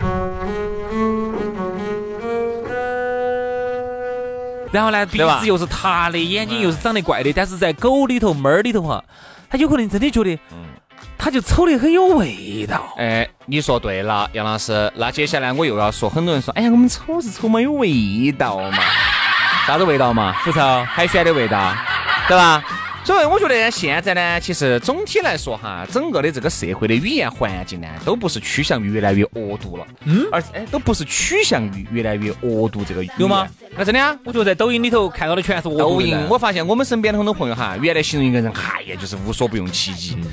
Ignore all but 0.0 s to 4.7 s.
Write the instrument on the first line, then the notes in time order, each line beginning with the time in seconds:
double bass
0.01 F#3
0.45 G#3
0.89 A3
1.36 G#3
1.55 F#3
1.76 G#3
2.20 A#3
2.68 B3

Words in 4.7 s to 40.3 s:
然后呢，鼻子又是塌的，眼睛又是长得怪的。但是在狗里头、猫儿里头哈，它有可能真的觉得，它就丑得很有味道。哎，你说对了，杨老师。那接下来我又要说，很多人说，哎呀，我们丑是丑嘛，有味道嘛？啥子味道嘛？腐臭、海鲜的味道，对吧？所以我觉得现在呢，其实总体来说哈，整个的这个社会的语言环境呢，都不是趋向于越来越恶毒了，嗯，而哎，都不是趋向于越来越恶毒这个有吗？那真的啊，我觉得在抖音里头看到的全是抖音。我发现我们身边的很多朋友哈，原来形容一个人，哎呀，就是无所不用其极，